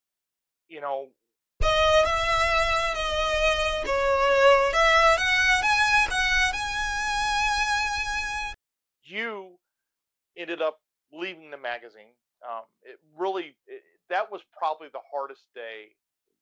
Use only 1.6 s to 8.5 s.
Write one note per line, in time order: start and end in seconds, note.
1.62 2.05 D#5
2.05 2.94 E5
2.94 3.84 D#5
3.86 4.73 C#5
4.73 5.17 E5
5.17 5.62 F#5
5.62 6.07 G#5
6.10 6.53 F#5
6.53 8.54 G#5